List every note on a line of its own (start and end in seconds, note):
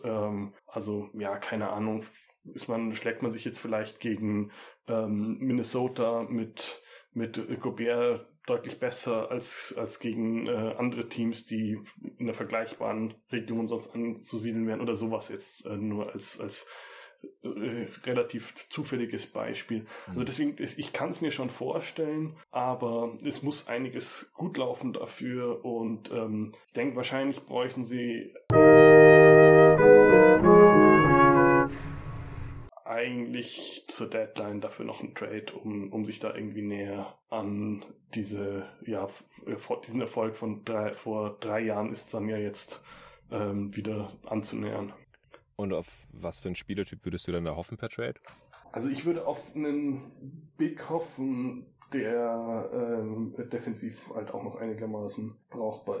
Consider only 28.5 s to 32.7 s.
28.50 29.76 D#3
28.50 29.78 A#3
28.50 29.77 G4
28.50 29.77 D#5
29.77 30.08 G#3
29.77 30.07 B3
29.77 30.42 D#4
29.77 30.40 B4
30.07 30.40 F#3
30.07 30.38 A#3
30.40 30.71 F3
30.40 31.03 G#3
30.40 30.71 G#4
30.40 31.35 C#5
30.71 31.02 D#3
30.71 31.02 F#4
31.02 31.65 C#3
31.02 31.69 C#4
31.02 31.68 F4
31.35 31.66 B4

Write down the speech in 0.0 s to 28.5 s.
Ähm, also, ja, keine Ahnung, ist man, schlägt man sich jetzt vielleicht gegen ähm, Minnesota mit mit Gobert deutlich besser als als gegen äh, andere Teams, die in der vergleichbaren Region sonst anzusiedeln wären oder sowas jetzt äh, nur als als äh, relativ zufälliges Beispiel. Also mhm. deswegen, ich kann es mir schon vorstellen, aber es muss einiges gut laufen dafür und ähm, ich denke, wahrscheinlich bräuchten sie